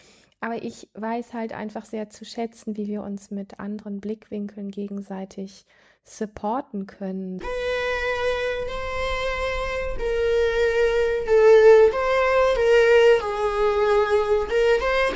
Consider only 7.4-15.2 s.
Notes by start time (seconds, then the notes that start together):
7.43 B4
8.67 C5
9.99 A#4
11.27 A4
11.92 C5
12.56 A#4
13.20 G#4
14.49 A#4
14.80 C5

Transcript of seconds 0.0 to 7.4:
Aber ich weiß halt einfach sehr zu schätzen, wie wir uns mit anderen Blickwinkeln gegenseitig supporten können.